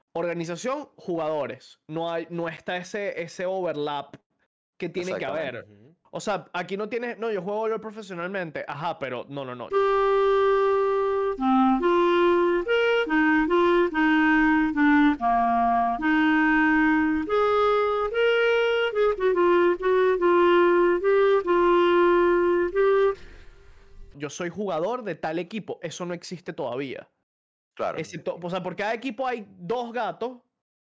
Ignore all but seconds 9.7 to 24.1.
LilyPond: \new Staff \with { instrumentName = "clarinet" } { \time 4/4 \tempo 4 = 143 g'1 | c'4 f'2 ais'4 | dis'4 f'4 dis'2 | d'4 ais2 dis'4~ |
dis'2 gis'2 | ais'2 gis'8 fis'8 f'4 | fis'4 f'2 g'4 | f'2. g'4 | }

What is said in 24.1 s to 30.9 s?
yo soy jugador de tal equipo, eso no existe todavía. Claro. Excepto, o sea, por cada equipo hay dos gatos